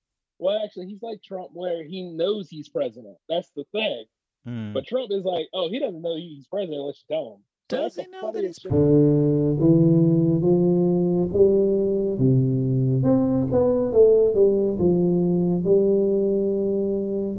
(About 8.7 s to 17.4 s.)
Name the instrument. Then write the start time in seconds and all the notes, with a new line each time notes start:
tuba
8.70 D3
9.59 E3
10.41 F3
11.32 G3
12.18 C3
13.03 C4
13.51 B3
13.92 A3
14.34 G3
14.79 F3
15.64 G3